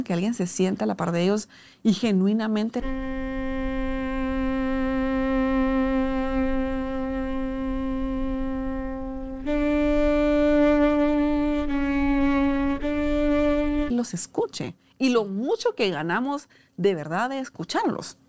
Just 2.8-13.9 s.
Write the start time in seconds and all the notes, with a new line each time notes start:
2.80 C4
9.45 D4
11.67 C#4
12.81 D4